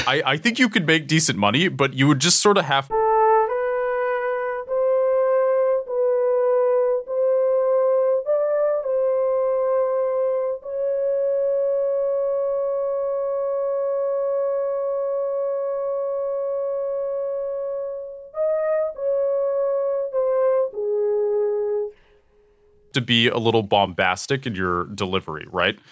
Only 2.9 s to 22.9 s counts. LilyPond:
\new Staff \with { instrumentName = "horn" } { \time 4/4 \tempo 4 = 101 a'4 b'2 c''4~ | c''4 b'2 c''4~ | c''4 d''4 c''2~ | c''4 cis''2.~ |
cis''1~ | cis''1~ | cis''2 dis''4 cis''4~ | cis''4 c''4 gis'2 | }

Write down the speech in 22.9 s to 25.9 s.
to be a little bombastic in your delivery, right?